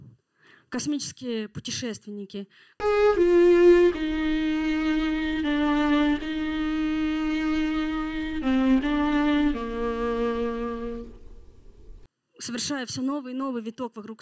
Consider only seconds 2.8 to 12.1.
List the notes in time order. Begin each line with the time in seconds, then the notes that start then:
2.80 G#4
3.16 F4
3.94 D#4
5.43 D4
6.21 D#4
8.42 C4
8.82 D4
9.54 A#3